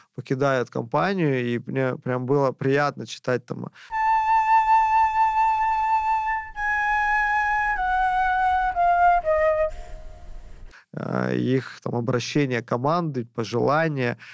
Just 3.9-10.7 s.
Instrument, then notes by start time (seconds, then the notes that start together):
flute
3.90 A5
6.55 G#5
7.76 F#5
8.74 F5
9.23 D#5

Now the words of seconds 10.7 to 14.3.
э, их там обращение команды, пожелания,